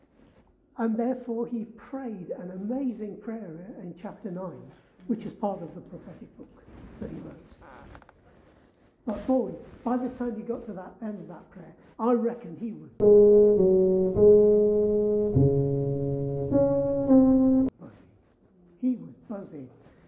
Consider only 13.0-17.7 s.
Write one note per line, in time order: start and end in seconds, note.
13.00 13.56 G#3
13.56 14.15 F#3
14.15 15.32 G#3
15.35 16.51 C#3
16.51 17.07 C#4
17.07 17.65 C4